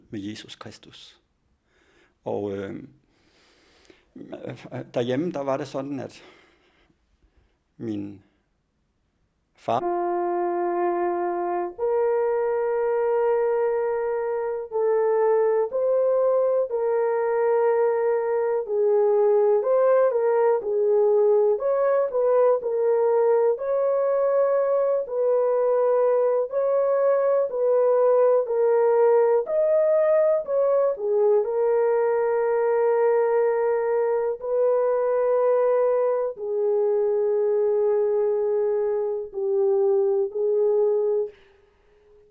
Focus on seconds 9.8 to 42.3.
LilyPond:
\new Staff \with { instrumentName = "horn" } { \time 4/4 \tempo 4 = 61 f'2 ais'2~ | ais'4 a'4 c''4 ais'4~ | ais'4 gis'4 c''8 ais'8 gis'4 | cis''8 b'8 ais'4 cis''4. b'8~ |
b'4 cis''4 b'4 ais'4 | dis''4 cis''8 gis'8 ais'2~ | ais'4 b'2 gis'4~ | gis'2 g'4 gis'4 | }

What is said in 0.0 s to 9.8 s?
med Jesus Kristus. Og øh, derhjemme, der var det sådan, at min far